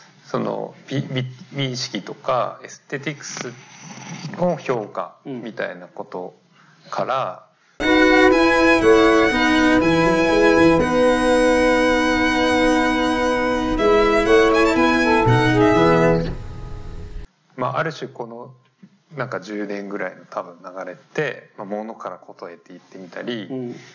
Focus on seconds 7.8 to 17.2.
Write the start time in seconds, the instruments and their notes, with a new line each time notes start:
7.80 tuba D#4, cello F#4, saxophone B4, violin F#5
8.30 tuba E4, cello E4, violin G#5
8.80 tuba A3, saxophone C#5, violin F#5
9.30 tuba B3, cello D#4, saxophone B4
9.80 tuba E3, cello E4, violin G#5
10.04 tuba F#3
10.30 tuba G#3
10.56 tuba E3
10.77 tuba B3, cello D#4, violin F#5
13.77 tuba G#3, cello E4, violin E5
14.25 tuba A3, saxophone C#5, violin F#5
14.54 violin G#5
14.65 violin A5
14.75 tuba B3, saxophone B4, violin G#5
15.02 saxophone A4
15.25 tuba B2, cello D#4, violin F#5
15.51 saxophone G#4
15.60 violin E5
15.73 tuba E3, cello B3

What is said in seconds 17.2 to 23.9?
うん、まあ、ある種この なんか10年ぐらいの多分流れって、まあ、物からことへって言ってみたり、うん、